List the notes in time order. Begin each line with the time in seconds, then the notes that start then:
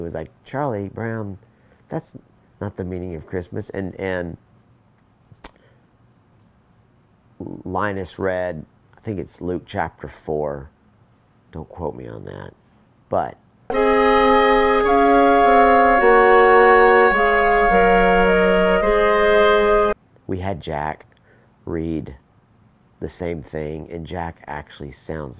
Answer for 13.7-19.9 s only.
13.70 C4 G#4 D#5 G#5
14.83 C#4 C#5 F5
15.44 C4
15.97 A#3 F#4 F#5
17.11 G#3 G#4 F5
17.70 F#3 A#4
18.26 D#5
18.81 G#3 G#4 C5